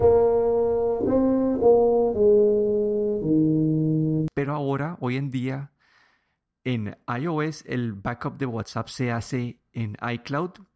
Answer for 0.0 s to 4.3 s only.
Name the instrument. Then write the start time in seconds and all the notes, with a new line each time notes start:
tuba
0.00 A#3
1.06 C4
1.61 A#3
2.14 G#3
3.21 D#3